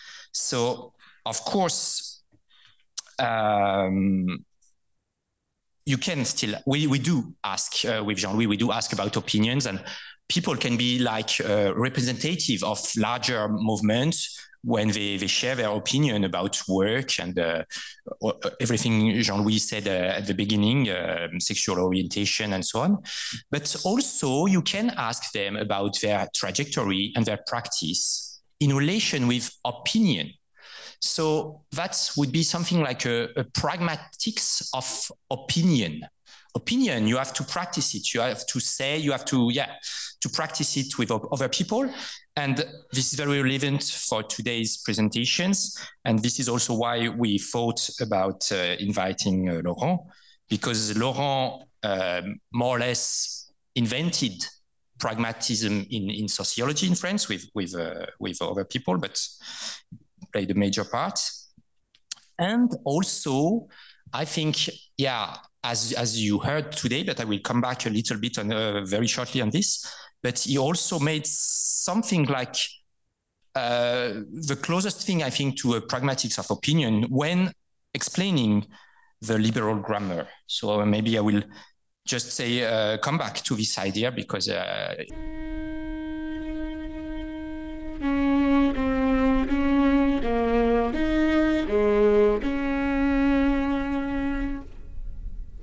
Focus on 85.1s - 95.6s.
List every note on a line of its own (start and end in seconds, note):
85.10 88.01 D#4
88.01 88.74 C#4
88.75 89.48 C4
89.48 90.21 C#4
90.23 90.93 A#3
90.93 91.66 D#4
91.68 92.41 G#3
92.42 94.61 C#4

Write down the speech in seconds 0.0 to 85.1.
So, of course, um, you can still we, we do ask uh, with Jean-Louis we do ask about opinions and people can be like uh, representative of larger movements when they, they share their opinion about work and uh, everything Jean-Louis said uh, at the beginning, uh, sexual orientation and so on. But also you can ask them about their trajectory and their practice in relation with opinion. So that would be something like a, a pragmatics of opinion. Opinion you have to practice it. You have to say you have to yeah to practice it with other people. And this is very relevant for today's presentations. And this is also why we thought about uh, inviting uh, laurent because laurent um, more or less invented pragmatism in, in sociology in france with with uh, with other people. But played a major part and also i think yeah as as you heard today, but I will come back a little bit on uh, very shortly on this. But he also made something like uh, the closest thing I think to a pragmatics of opinion when explaining the liberal grammar. So maybe I will just say uh, come back to this idea because uh,